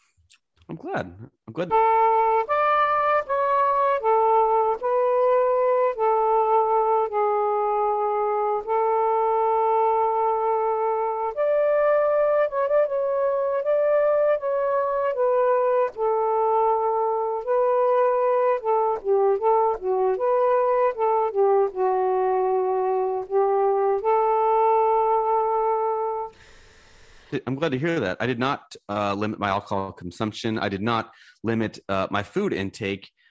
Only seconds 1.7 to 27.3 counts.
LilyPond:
\new Staff \with { instrumentName = "saxophone" } { \time 4/4 \tempo 4 = 78 a'4 d''4 cis''4 a'4 | b'4. a'4. gis'4~ | gis'4 a'2.~ | a'8 d''4. cis''16 d''16 cis''4 d''8~ |
d''8 cis''4 b'4 a'4.~ | a'8 b'4. a'8 g'8 a'8 fis'8 | b'4 a'8 g'8 fis'2 | g'4 a'2. | }